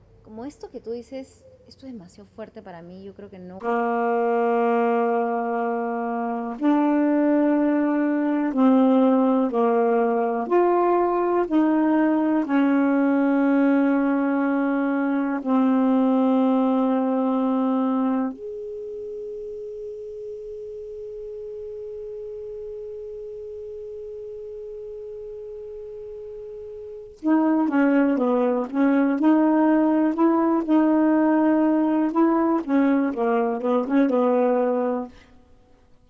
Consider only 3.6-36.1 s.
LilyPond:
\new Staff \with { instrumentName = "saxophone" } { \time 4/4 \tempo 4 = 61 ais2. d'4~ | d'4 c'4 ais4 f'4 | dis'4 cis'2. | c'2. gis'4~ |
gis'1~ | gis'1 | dis'8 cis'8 b8 cis'8 dis'4 e'8 dis'8~ | dis'4 e'8 cis'8 ais8 b16 cis'16 b4 | }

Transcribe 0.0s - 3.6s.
como esto que tú dices, esto es demasiado fuerte para mí, yo creo que no